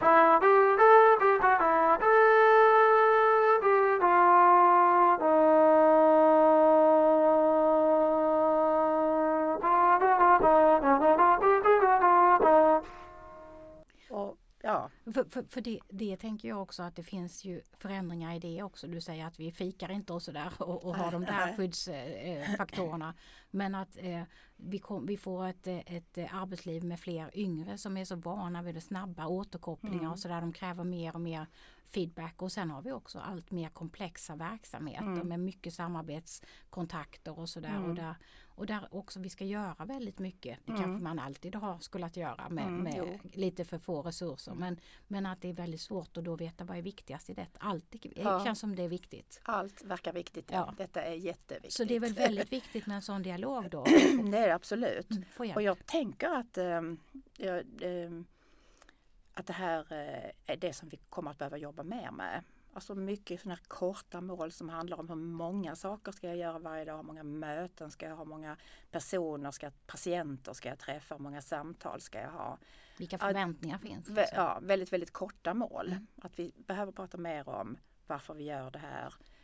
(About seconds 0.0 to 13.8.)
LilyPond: \new Staff \with { instrumentName = "trombone" } { \time 4/4 \tempo 4 = 150 e'4 g'4 a'4 g'8 fis'8 | e'4 a'2.~ | a'4 g'4 f'2~ | f'4 dis'2.~ |
dis'1~ | dis'1 | f'4 fis'8 f'8 dis'4 cis'8 dis'8 | f'8 g'8 gis'8 fis'8 f'4 dis'4 | }